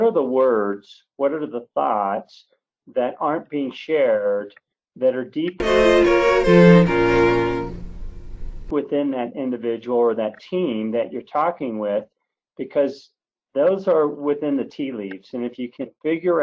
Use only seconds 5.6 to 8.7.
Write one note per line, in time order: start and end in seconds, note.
5.60 6.01 A3
5.60 5.83 F#4
5.60 6.04 C5
5.60 6.03 D#5
5.83 6.24 F4
6.04 6.46 A#3
6.04 6.44 A#4
6.04 6.42 C#5
6.25 6.45 F#4
6.42 6.86 F3
6.42 6.66 F4
6.42 6.86 A4
6.42 6.84 C5
6.67 6.86 D#4
6.86 7.69 A#2
6.86 7.69 C#4
6.86 7.70 F4
6.86 7.68 A#4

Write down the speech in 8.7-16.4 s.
within that individual or that team that you're talking with, because those are within the tea leaves. And if you can figure